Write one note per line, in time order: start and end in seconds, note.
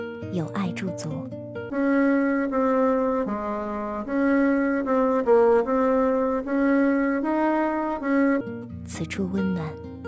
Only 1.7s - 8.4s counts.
1.70 2.49 C#4
2.50 3.25 C4
3.25 4.04 G#3
4.05 4.84 C#4
4.84 5.24 C4
5.25 5.64 A#3
5.64 6.43 C4
6.44 7.22 C#4
7.22 8.00 D#4
8.00 8.40 C#4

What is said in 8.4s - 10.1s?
此处温暖，